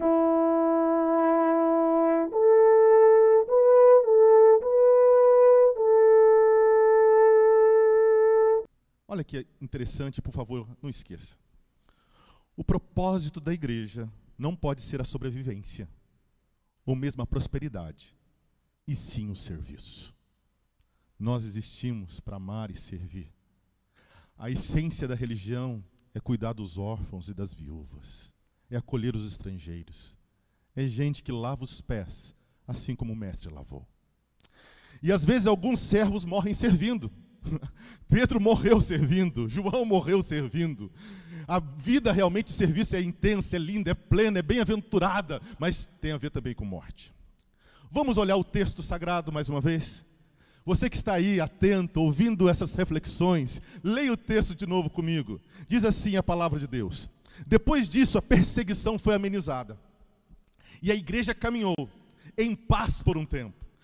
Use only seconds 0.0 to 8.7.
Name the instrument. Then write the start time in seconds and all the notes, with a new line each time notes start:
horn
0.00 E4
2.32 A4
3.48 B4
4.03 A4
4.62 B4
5.75 A4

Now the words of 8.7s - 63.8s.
Olha que interessante, por favor, não esqueça. O propósito da igreja não pode ser a sobrevivência, ou mesmo a prosperidade, e sim o serviço. Nós existimos para amar e servir. A essência da religião é cuidar dos órfãos e das viúvas, é acolher os estrangeiros, é gente que lava os pés, assim como o mestre lavou. E às vezes alguns servos morrem servindo, Pedro morreu servindo, João morreu servindo. A vida realmente de serviço é intensa, é linda, é plena, é bem-aventurada, mas tem a ver também com morte. Vamos olhar o texto sagrado mais uma vez? Você que está aí atento, ouvindo essas reflexões, leia o texto de novo comigo. Diz assim a palavra de Deus: Depois disso, a perseguição foi amenizada, e a igreja caminhou em paz por um tempo.